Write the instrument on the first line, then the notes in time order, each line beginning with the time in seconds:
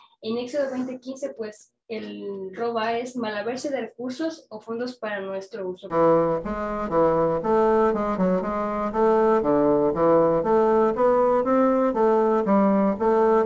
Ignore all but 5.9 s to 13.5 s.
bassoon
5.90 E3
6.44 G#3
6.89 E3
7.43 A3
7.93 G#3
8.17 F#3
8.41 G#3
8.92 A3
9.42 D3
9.94 E3
10.43 A3
10.95 B3
11.44 C4
11.93 A3
12.45 G3
12.99 A3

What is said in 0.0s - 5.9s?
en Éxodo 20:15, pues el roba es malaverse de recursos o fondos para nuestro uso